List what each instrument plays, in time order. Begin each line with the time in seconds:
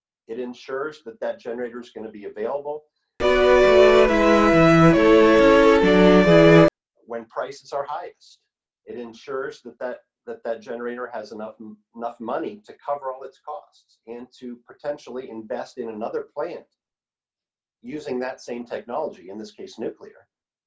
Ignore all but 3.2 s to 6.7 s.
3.20 cello B3, viola F#4, violin B4 D5
3.66 cello A3
4.08 cello G#3, viola E4, violin E5
4.53 cello E3
4.92 cello A3, violin A4 C#5
5.39 cello C#4
5.82 cello F#3, viola D4, violin D5
6.25 cello E3, viola E4, violin G#4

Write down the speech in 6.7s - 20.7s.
when prices are highest. It ensures that that, that, that generator has enough, enough money to cover all its costs and to potentially invest in another plant using that same technology, in this case nuclear,